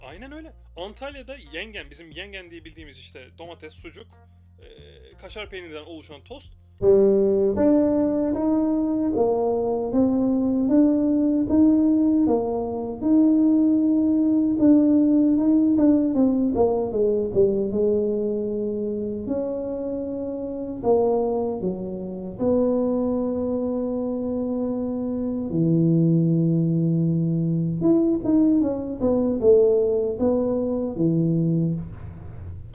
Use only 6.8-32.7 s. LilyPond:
\new Staff \with { instrumentName = "tuba" } { \time 4/4 \tempo 4 = 77 g4 d'4 dis'4 ais4 | c'4 d'4 dis'4 ais4 | dis'2 d'4 dis'8 d'8 | c'8 ais8 gis8 g8 gis2 |
cis'2 ais4 fis4 | b1 | e2. e'8 dis'8 | cis'8 b8 a4 b4 e4 | }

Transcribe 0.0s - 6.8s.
Aynen öyle. Antalya'da yengen, bizim yengen diye bildiğimiz işte domates, sucuk, eee, kaşar peynirden oluşan tost.